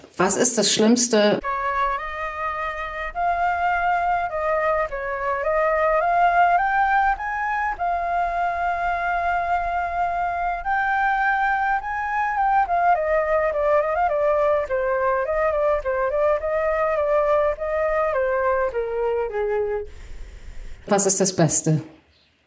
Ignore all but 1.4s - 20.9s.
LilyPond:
\new Staff \with { instrumentName = "flute" } { \time 4/4 \tempo 4 = 104 cis''4 dis''2 f''4~ | f''4 dis''4 cis''4 dis''4 | f''4 g''4 gis''4 f''4~ | f''1 |
g''2 gis''4 g''8 f''8 | dis''4 d''8 dis''16 f''16 d''4 c''4 | dis''8 d''8 c''8 d''8 dis''4 d''4 | dis''4 c''4 ais'4 gis'4 | }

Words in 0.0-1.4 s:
Was ist das Schlimmste?